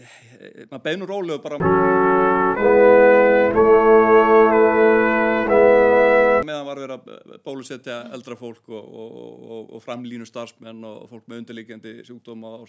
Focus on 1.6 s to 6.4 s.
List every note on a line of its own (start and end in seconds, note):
1.60 2.56 F#3
1.60 2.58 C#4
1.60 2.57 F#4
1.60 2.56 A4
2.56 3.53 G#3
2.56 3.52 B3
2.56 6.43 E4
2.56 3.52 B4
3.52 5.46 A3
3.52 4.51 C#5
4.51 5.48 B4
5.46 6.43 G#3
5.46 6.43 B3
5.46 6.43 E5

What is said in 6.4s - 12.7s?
meðan var verið að bólusetja eldra fólk og, og, og, og framlínu starfsmenn og fólk með undirlíkjandi sjúkdóma og